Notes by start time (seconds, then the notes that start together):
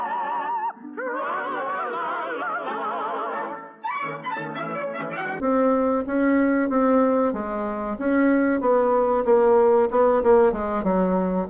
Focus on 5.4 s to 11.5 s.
5.40 C4
6.06 C#4
6.69 C4
7.33 G#3
7.98 C#4
8.60 B3
9.25 A#3
9.91 B3
10.23 A#3
10.52 G#3
10.83 F#3